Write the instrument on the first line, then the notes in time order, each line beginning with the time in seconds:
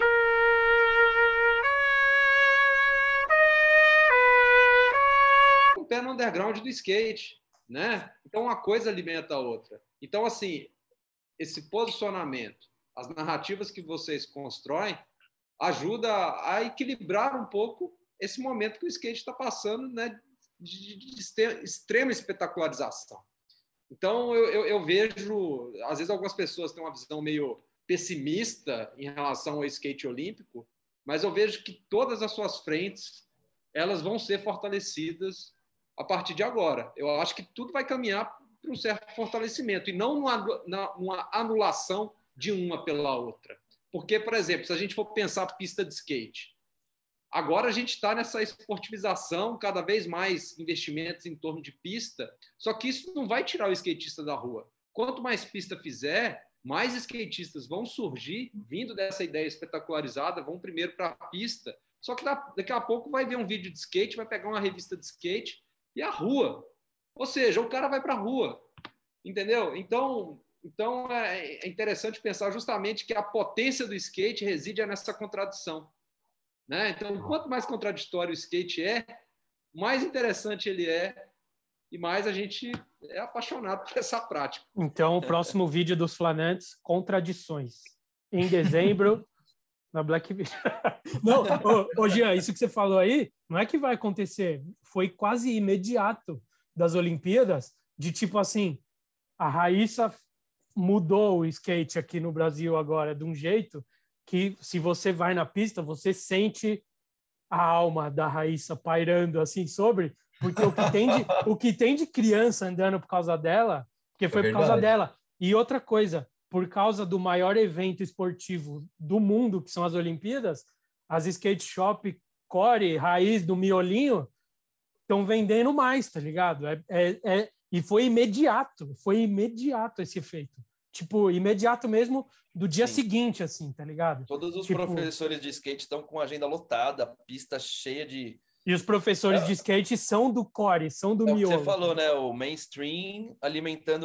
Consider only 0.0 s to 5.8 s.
trumpet
0.00 A#4
1.63 C#5
3.29 D#5
4.09 B4
4.92 C#5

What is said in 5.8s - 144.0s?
um pé no underground do skate. Né? Então, uma coisa alimenta a outra. Então, assim, esse posicionamento, as narrativas que vocês constroem, ajuda a equilibrar um pouco esse momento que o skate está passando né, de, de, de extrema espetacularização. Então, eu, eu, eu, vejo, às vezes, algumas pessoas têm uma visão meio pessimista em relação ao skate olímpico, mas eu vejo que todas as suas frentes elas vão ser fortalecidas a partir de agora. Eu acho que tudo vai caminhar para um certo fortalecimento e não uma anulação de uma pela outra. Porque, por exemplo, se a gente for pensar pista de skate, Agora a gente está nessa esportivização, cada vez mais investimentos em torno de pista, só que isso não vai tirar o skatista da rua. Quanto mais pista fizer, mais skatistas vão surgir, vindo dessa ideia espetacularizada, vão primeiro para a pista. Só que daqui a pouco vai ver um vídeo de skate, vai pegar uma revista de skate e a rua. Ou seja, o cara vai para a rua. Entendeu? Então, então é, é interessante pensar justamente que a potência do skate reside nessa contradição. Né? Então, quanto mais contraditório o skate é, mais interessante ele é e mais a gente é apaixonado por essa prática. Então, o próximo vídeo dos Flanantes, contradições. Em dezembro, na Black Não, ô, ô Jean, isso que você falou aí, não é que vai acontecer. Foi quase imediato das Olimpíadas, de tipo assim, a Raíssa mudou o skate aqui no Brasil agora de um jeito que se você vai na pista, você sente a alma da Raíssa pairando assim sobre, porque o que tem de, o que tem de criança andando por causa dela, porque foi é por causa dela. E outra coisa, por causa do maior evento esportivo do mundo, que são as Olimpíadas, as skate shop core, raiz do miolinho, estão vendendo mais, tá ligado? É, é, é, e foi imediato, foi imediato esse efeito tipo, imediato mesmo do dia Sim. seguinte, assim, tá ligado? Todos os tipo... professores de skate estão com agenda lotada, pista cheia de. E os professores é... de skate são do core, são do é miolo. Você falou, né? O mainstream alimentando